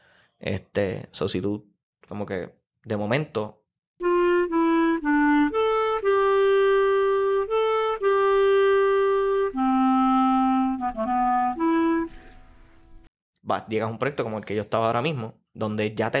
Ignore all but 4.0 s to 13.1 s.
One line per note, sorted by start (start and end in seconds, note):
4.00 4.48 F4
4.48 4.98 E4
5.01 5.50 D4
5.50 6.01 A4
6.02 7.47 G4
7.47 7.97 A4
8.00 9.51 G4
9.53 10.78 C4
10.78 10.90 B3
10.94 11.05 A3
11.05 11.55 B3
11.55 12.06 E4